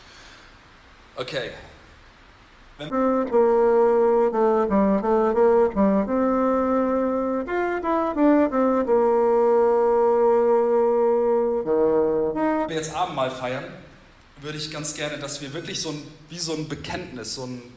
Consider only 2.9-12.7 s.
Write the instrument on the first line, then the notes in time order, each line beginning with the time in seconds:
bassoon
2.90 C4
3.31 A#3
4.31 A3
4.69 G3
5.01 A3
5.33 A#3
5.74 G3
6.06 C4
7.46 F4
7.82 E4
8.15 D4
8.50 C4
8.85 A#3
11.64 D#3
12.33 D#4